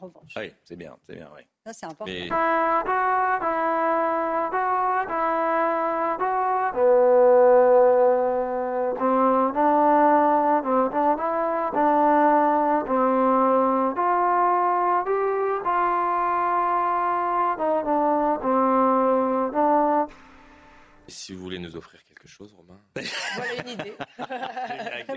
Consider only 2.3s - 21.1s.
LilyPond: \new Staff \with { instrumentName = "trombone" } { \time 4/4 \tempo 4 = 108 e'4 fis'4 e'2 | fis'4 e'2 fis'4 | b1 | c'4 d'2 c'8 d'8 |
e'4 d'2 c'4~ | c'4 f'2 g'4 | f'2.~ f'8 dis'8 | d'4 c'2 d'4 | }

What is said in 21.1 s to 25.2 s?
si vous voulez nous offrir quelque chose, Romain. Voilà une idée. Très